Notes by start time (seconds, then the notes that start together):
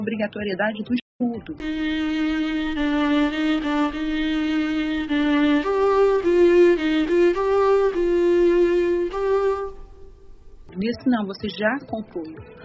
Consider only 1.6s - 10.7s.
1.60 D#4
2.76 D4
3.31 D#4
3.62 D4
3.92 D#4
5.08 D4
5.63 G4
6.23 F4
6.77 D#4
7.08 F4
7.34 G4
7.94 F4
9.11 G4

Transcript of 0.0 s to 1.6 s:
obrigatoriedade do tudo.